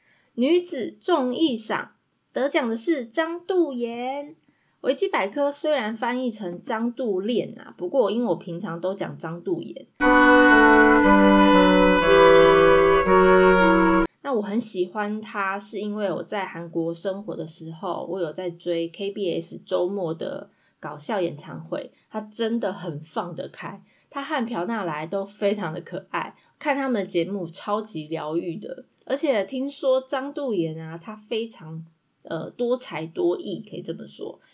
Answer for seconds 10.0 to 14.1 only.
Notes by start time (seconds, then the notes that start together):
10.00 B3 D4 F#4 B4
10.49 A3
11.02 G3 B4
11.52 F#3
12.00 E3 G4 C#5
13.04 F#3 F#4 A#4
13.58 E4